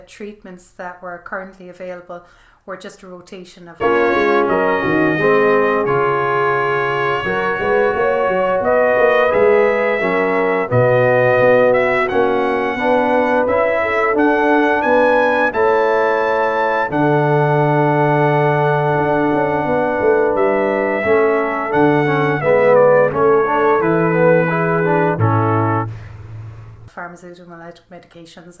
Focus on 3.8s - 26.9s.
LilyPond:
<<
  \new Staff \with { instrumentName = "trumpet" } { \time 4/4 \tempo 4 = 87 cis''4 dis''2 cis''4~ | cis''2. dis''4 | e''2 dis''4. e''8 | fis''2 e''4 fis''4 |
gis''4 a''2 fis''4~ | fis''1 | e''2 fis''4 e''8 d''8 | cis''4 b'2 a'4 | }
  \new Staff \with { instrumentName = "horn" } { \time 4/4 f'4 ais'8 fis'8 gis'2~ | gis'4 ais'8 b'8 cis''4 b'4~ | b'4 ais'4 fis'2~ | fis'4 b'4. a'4. |
b'4 cis''2 a'4~ | a'2. b'4~ | b'4 a'2 b'4 | a'2 gis'4 e'4 | }
  \new Staff \with { instrumentName = "trombone" } { \time 4/4 cis'2 c'4 f'4~ | f'4 fis'2. | gis'4 cis'4 b2 | cis'4 d'4 e'4 d'4~ |
d'4 e'2 d'4~ | d'1~ | d'4 cis'4 d'8 cis'8 b4 | cis'8 d'8 e'8 b8 e'8 d'8 cis'4 | }
  \new Staff \with { instrumentName = "tuba" } { \time 4/4 ais8 gis8 fis8 dis8 gis4 cis4~ | cis4 fis8 gis8 ais8 fis8 b8 ais8 | gis4 fis4 b,4 b4 | ais4 b4 cis'4 d'4 |
b4 a2 d4~ | d2 d'8 cis'8 b8 a8 | g4 a4 d4 gis4 | a4 e2 a,4 | }
>>